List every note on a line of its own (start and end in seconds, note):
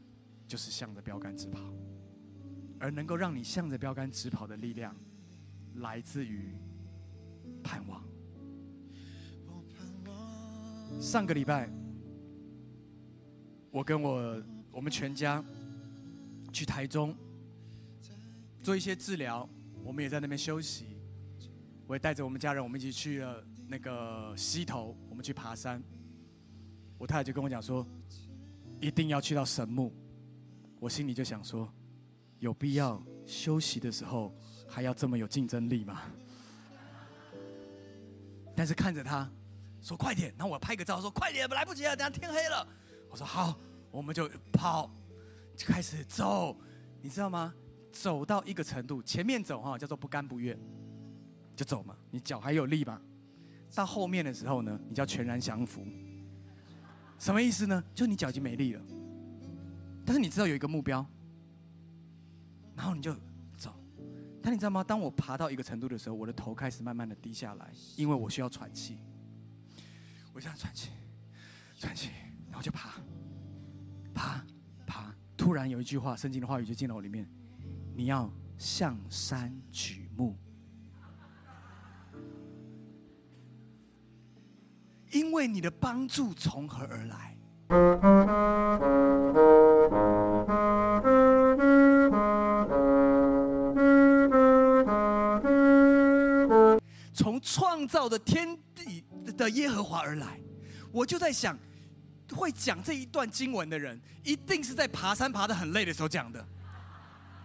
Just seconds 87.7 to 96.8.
87.70 87.95 F3
88.02 88.25 G3
88.25 88.78 G#3
88.78 89.33 C#3
89.33 89.88 D#3
89.90 90.45 G#2
90.47 91.02 G#3
91.02 91.57 C4
91.57 92.10 C#4
92.10 92.65 G#3
92.68 93.74 C#3
93.74 94.29 C#4
94.30 94.85 C4
94.85 95.40 G#3
95.42 96.48 C#4
96.48 96.76 A3